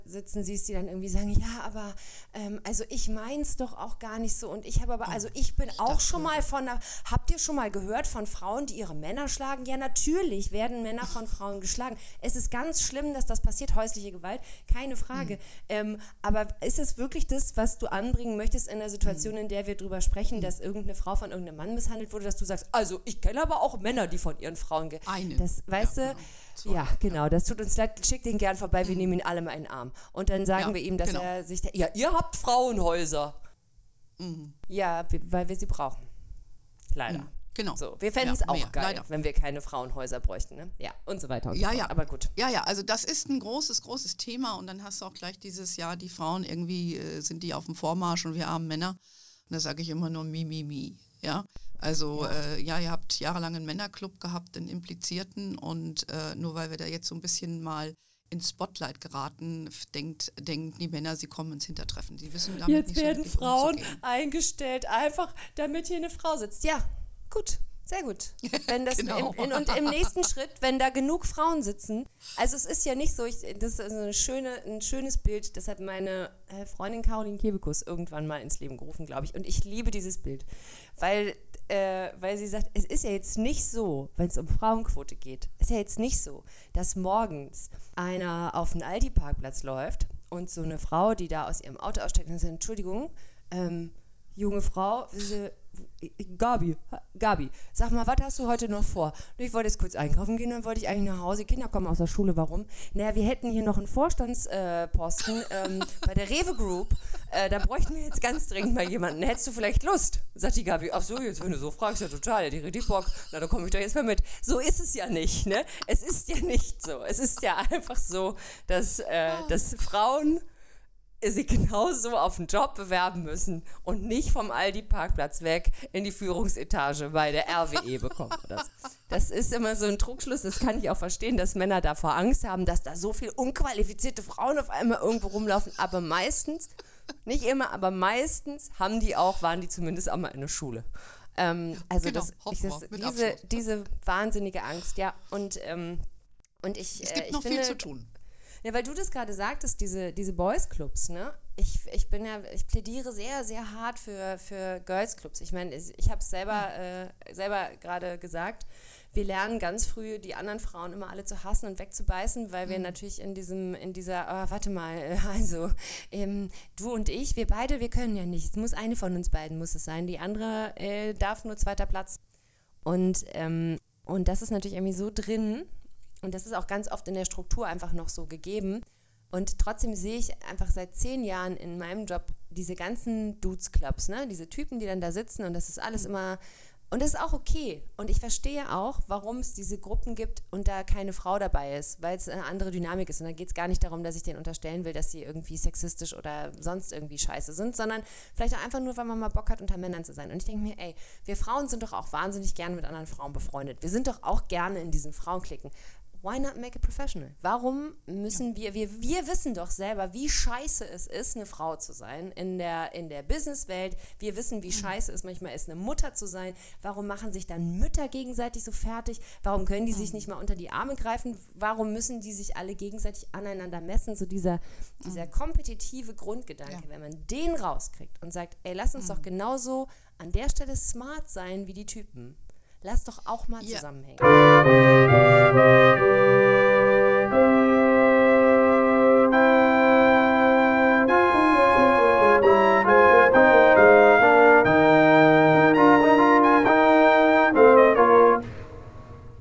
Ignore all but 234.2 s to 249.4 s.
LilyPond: <<
  \new Staff \with { instrumentName = "trumpet" } { \time 4/4 \tempo 4 = 135 d''4 dis''4 f''4 dis''4 | d''2. e''4~ | e''2.~ e''8 g''8~ | g''2.~ g''8 gis''8~ |
gis''2~ gis''8 ais''4 gis''8~ | gis''8 g''4 f''2 g''8~ | g''2 ais''4. gis''8 | g''2 f''8 dis''8 cis''4 | }
  \new Staff \with { instrumentName = "horn" } { \time 4/4 b'4 c''4 d''4 c''4 | b'2. c''4~ | c''1~ | c''1~ |
c''8 cis''2. c''8~ | c''2~ c''8 ais'4.~ | ais'1~ | ais'2 c''4 ais'4 | }
  \new Staff \with { instrumentName = "trombone" } { \time 4/4 f'4 g'2.~ | g'1~ | g'2.~ g'8 e'8~ | e'2.~ e'8 f'8~ |
f'2~ f'8 e'4 f'8~ | f'8 dis'2 d'4 dis'8~ | dis'2 f'8 dis'8 f'4 | dis'2 c'4 f'4 | }
  \new Staff \with { instrumentName = "tuba" } { \time 4/4 d4 c4 b,4 c4 | g2. c'4~ | c'1~ | c'2.~ c'8 f'8 |
dis'8 cis'8 c'8 ais8 gis8 g4 gis8 | ais8 c'8 ais8 gis4 ais4 dis8~ | dis4. dis'8 d'2 | dis'2 a4 ais4 | }
>>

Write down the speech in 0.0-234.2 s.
sitzen siehst, die dann irgendwie sagen, ja, aber ähm, also ich mein's doch auch gar nicht so und ich habe aber, also ich bin ich auch schon mal von, habt ihr schon mal gehört von Frauen, die ihre Männer schlagen? Ja, natürlich werden Männer von Frauen geschlagen. Es ist ganz schlimm, dass das passiert, häusliche Gewalt, keine Frage. Mhm. Ähm, aber ist es wirklich das, was du anbringen möchtest in der Situation, mhm. in der wir drüber sprechen, mhm. dass irgendeine Frau von irgendeinem Mann misshandelt wurde, dass du sagst, also ich kenne aber auch Männer, die von ihren Frauen, eine, das, weißt ja, du, genau. Ja, genau. Das tut uns leid. Schickt ihn gern vorbei. Wir nehmen ihn alle mal in den Arm. Und dann sagen ja, wir ihm, dass genau. er sich. Ja, ihr habt Frauenhäuser. Mhm. Ja, weil wir sie brauchen. Leider. Mhm. Genau. So, wir fänden es ja, auch mehr, geil, leider. wenn wir keine Frauenhäuser bräuchten, ne? Ja, und so weiter und ja, so Ja, aber gut. Ja, ja, also das ist ein großes, großes Thema und dann hast du auch gleich dieses Jahr, die Frauen irgendwie äh, sind die auf dem Vormarsch und wir armen Männer. Und da sage ich immer nur mi, mi, mi. Ja, also ja. Äh, ja, ihr habt jahrelang einen Männerclub gehabt, den implizierten und äh, nur weil wir da jetzt so ein bisschen mal ins Spotlight geraten, denkt, denken die Männer, sie kommen ins Hintertreffen. Sie wissen damit Jetzt nicht werden Frauen umzugehen. eingestellt, einfach damit hier eine Frau sitzt. Ja, gut. Sehr gut. Wenn das genau. im, in, und im nächsten Schritt, wenn da genug Frauen sitzen, also es ist ja nicht so, ich, das ist also schöne, ein schönes Bild, das hat meine äh, Freundin Caroline Kebekus irgendwann mal ins Leben gerufen, glaube ich. Und ich liebe dieses Bild, weil, äh, weil sie sagt, es ist ja jetzt nicht so, wenn es um Frauenquote geht, ist ja jetzt nicht so, dass morgens einer auf den Aldi-Parkplatz läuft und so eine Frau, die da aus ihrem Auto aussteigt und sagt, Entschuldigung, ähm, junge Frau, Gabi, Gabi, sag mal, was hast du heute noch vor? Ich wollte jetzt kurz einkaufen gehen, dann wollte ich eigentlich nach Hause. Kinder kommen aus der Schule, warum? Naja, wir hätten hier noch einen Vorstandsposten äh, ähm, bei der Rewe Group. Äh, da bräuchten wir jetzt ganz dringend mal jemanden. Hättest du vielleicht Lust? Sagt die Gabi, ach so, jetzt wenn du so fragst, ja total, ja, die richtig Bock. Na, dann komme ich doch jetzt mal mit. So ist es ja nicht, ne? Es ist ja nicht so. Es ist ja einfach so, dass, äh, dass Frauen sich genauso auf einen Job bewerben müssen und nicht vom Aldi-Parkplatz weg in die Führungsetage bei der RWE bekommen. Das, das ist immer so ein Trugschluss, das kann ich auch verstehen, dass Männer davor Angst haben, dass da so viel unqualifizierte Frauen auf einmal irgendwo rumlaufen, aber meistens, nicht immer, aber meistens haben die auch, waren die zumindest auch mal in der Schule. Ähm, also genau, das, ich, das diese, diese wahnsinnige Angst, ja, und ähm, und ich, es gibt äh, ich noch finde, viel zu tun. Ja, weil du das gerade sagtest, diese, diese Boys-Clubs, ne? Ich, ich bin ja, ich plädiere sehr, sehr hart für, für Girls-Clubs. Ich meine, ich, ich habe es selber, äh, selber gerade gesagt. Wir lernen ganz früh, die anderen Frauen immer alle zu hassen und wegzubeißen, weil wir mhm. natürlich in diesem, in dieser, oh, warte mal, äh, also ähm, du und ich, wir beide, wir können ja nicht. Es muss eine von uns beiden muss es sein. Die andere äh, darf nur zweiter Platz. Und, ähm, und das ist natürlich irgendwie so drin und das ist auch ganz oft in der Struktur einfach noch so gegeben. Und trotzdem sehe ich einfach seit zehn Jahren in meinem Job diese ganzen Dudes-Clubs, ne? diese Typen, die dann da sitzen und das ist alles immer und das ist auch okay. Und ich verstehe auch, warum es diese Gruppen gibt und da keine Frau dabei ist, weil es eine andere Dynamik ist. Und da geht es gar nicht darum, dass ich denen unterstellen will, dass sie irgendwie sexistisch oder sonst irgendwie scheiße sind, sondern vielleicht auch einfach nur, weil man mal Bock hat, unter Männern zu sein. Und ich denke mir, ey, wir Frauen sind doch auch wahnsinnig gerne mit anderen Frauen befreundet. Wir sind doch auch gerne in diesen Frauenklicken why not make it professional? Warum müssen wir, wir, wir wissen doch selber, wie scheiße es ist, eine Frau zu sein in der, in der Businesswelt. Wir wissen, wie scheiße es manchmal ist, eine Mutter zu sein. Warum machen sich dann Mütter gegenseitig so fertig? Warum können die sich nicht mal unter die Arme greifen? Warum müssen die sich alle gegenseitig aneinander messen? So dieser, dieser kompetitive Grundgedanke, ja. wenn man den rauskriegt und sagt, ey, lass uns doch genauso an der Stelle smart sein wie die Typen Lass doch auch mal ja, zusammenhängen.